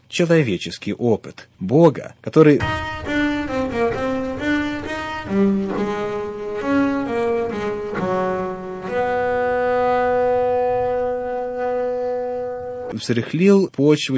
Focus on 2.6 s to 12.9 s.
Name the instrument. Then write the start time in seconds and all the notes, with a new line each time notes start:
double bass
2.60 D#4
3.06 D4
3.48 C4
3.71 A#3
3.94 C4
4.39 D4
4.85 D#4
5.27 G3
5.76 G#3
6.61 C#4
7.06 A#3
7.51 G#3
7.98 F#3
8.88 B3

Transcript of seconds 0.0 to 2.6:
человеческий опыт. Бога, который